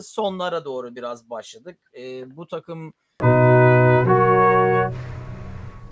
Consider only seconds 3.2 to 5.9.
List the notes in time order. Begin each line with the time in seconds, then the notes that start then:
3.20 B2 D#4 F#4 B4
4.04 F#3 F#4 A#4 C#5